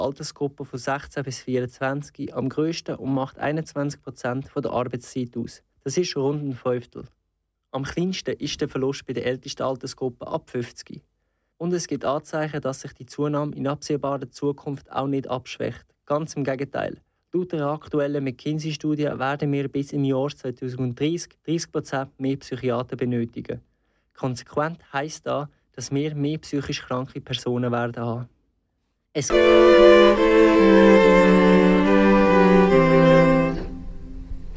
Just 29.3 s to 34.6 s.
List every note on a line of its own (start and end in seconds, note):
29.30 29.72 A3
29.30 30.15 F4
29.30 30.15 B4
29.30 30.16 D5
29.77 30.17 G#3
30.15 30.59 A3
30.15 31.01 E4
30.15 31.84 A4
30.15 31.85 C5
30.59 31.00 G3
31.00 31.83 F#3
31.00 32.69 D4
31.83 32.25 G3
31.83 33.54 G4
31.83 32.69 B4
32.29 32.71 F#3
32.69 33.56 E3
32.69 33.53 C4
32.69 33.54 C5